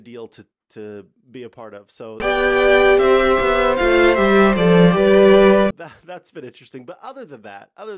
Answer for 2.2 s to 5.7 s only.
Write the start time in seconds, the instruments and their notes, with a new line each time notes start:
2.20 cello B3, viola G4, violin D5 G5
2.98 cello C4, violin C5 E5
3.40 cello B3
3.76 cello A3, viola F4, violin F5
4.15 cello G3, viola G4, violin E5
4.55 cello F3, viola A4, violin D5
4.91 cello G3, viola G4, violin B4